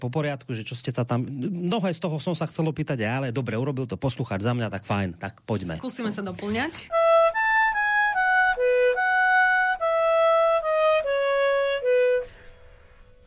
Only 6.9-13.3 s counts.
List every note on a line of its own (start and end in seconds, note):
6.90 7.31 E5
7.33 7.73 A5
7.73 8.14 G#5
8.14 8.55 F#5
8.56 8.94 B4
8.94 9.77 F#5
9.79 10.61 E5
10.61 11.02 D#5
11.03 11.82 C#5
11.82 12.23 B4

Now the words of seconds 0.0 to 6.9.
po poriadku, že čo ste sa tam... Mnohé z toho som sa chcel opýtať, ale dobre, urobil to poslucháč za mňa, tak fajn, tak poďme. Skúsime sa doplňať.